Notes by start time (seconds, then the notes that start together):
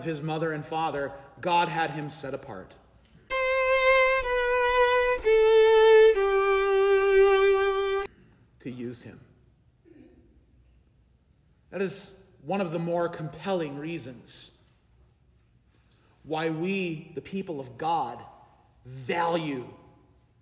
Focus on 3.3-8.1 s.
3.30 C5
4.23 B4
5.24 A4
6.14 G4